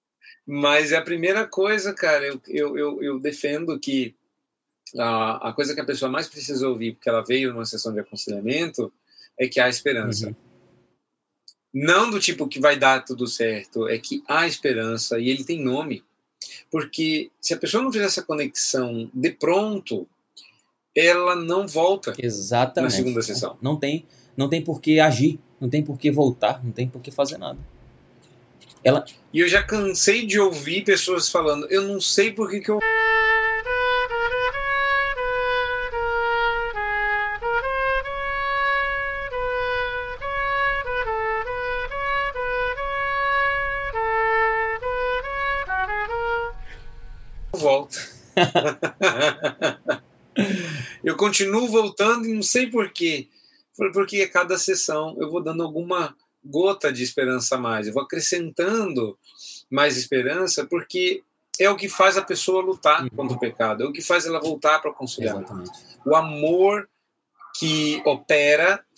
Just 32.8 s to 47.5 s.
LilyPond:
\new Staff \with { instrumentName = "oboe" } { \time 4/4 \tempo 4 = 140 a'2 b'4 ais'8 b'8 | cis''4. b'4.~ b'16 ais'8.~ | ais'4~ ais'16 gis'4. ais'8 c''8.~ | c''16 cis''2. b'8.~ |
b'4~ b'16 cis''4. b'8 a'8.~ | a'16 b'4 cis''4 b'4 cis''8.~ | cis''2 a'2 | b'4 cis''4 fis'8 gis'8 ais'4 | }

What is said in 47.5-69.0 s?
volto. eu continuo voltando e não sei por quê. Porque a cada sessão eu vou dando alguma gota de esperança a mais, eu vou acrescentando mais esperança, porque é o que faz a pessoa lutar uhum. contra o pecado, é o que faz ela voltar para o conciliamento. O amor que opera